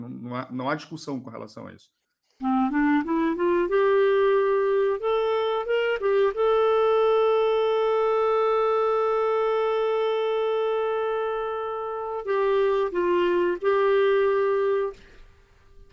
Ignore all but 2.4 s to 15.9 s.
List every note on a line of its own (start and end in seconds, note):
2.40 2.70 C4
2.70 3.03 D4
3.04 3.35 E4
3.35 3.68 F4
3.68 4.99 G4
4.99 5.65 A4
5.65 5.98 A#4
6.00 6.33 G4
6.34 12.25 A4
12.25 12.91 G4
12.91 13.57 F4
13.61 14.93 G4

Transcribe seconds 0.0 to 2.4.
não, não, há, não há discussão com relação a isso.